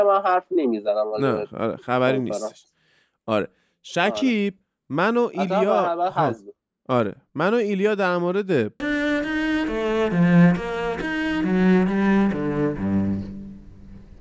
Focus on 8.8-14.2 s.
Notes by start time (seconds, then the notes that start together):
8.80 D4
9.23 D#4
9.67 A3
10.11 F3
10.55 A#3
11.00 D#4
11.43 F#3
11.87 G3
12.32 D3
12.77 G2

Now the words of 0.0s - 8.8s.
هم حرف نمی‌زنم نه آره خبری نیستش. آره. شکیب آره. من و ایلیا آره. من و ایلیا در مورد